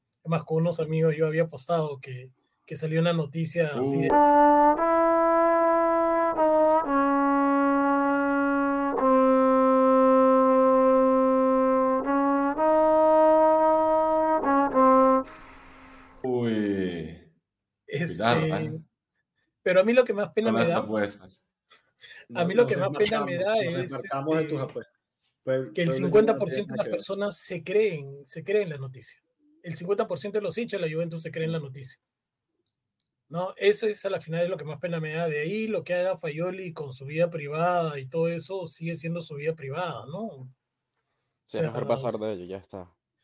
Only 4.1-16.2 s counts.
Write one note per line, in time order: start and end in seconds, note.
4.10 4.76 D4
4.76 6.35 E4
6.35 6.84 D#4
6.84 8.97 C#4
8.99 12.04 C4
12.04 12.56 C#4
12.56 14.42 D#4
14.44 14.70 C#4
14.71 15.24 C4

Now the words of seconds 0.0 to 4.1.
Además, con unos amigos yo había apostado que, que salió una noticia así.